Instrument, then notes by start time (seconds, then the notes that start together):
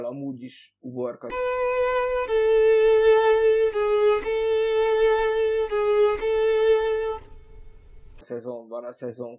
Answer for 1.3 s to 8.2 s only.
violin
1.30 B4
2.27 A4
3.72 G#4
4.24 A4
5.69 G#4
6.20 A4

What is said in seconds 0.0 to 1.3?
amúgy is uborka